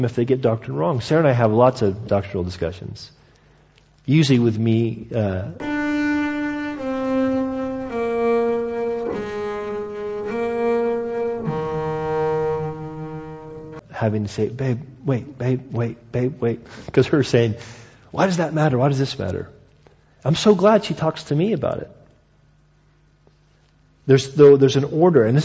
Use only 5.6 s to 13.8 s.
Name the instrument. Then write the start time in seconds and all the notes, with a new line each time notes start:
double bass
5.60 D4
6.77 C4
7.90 A#3
9.12 G#3
10.30 A#3
11.46 D#3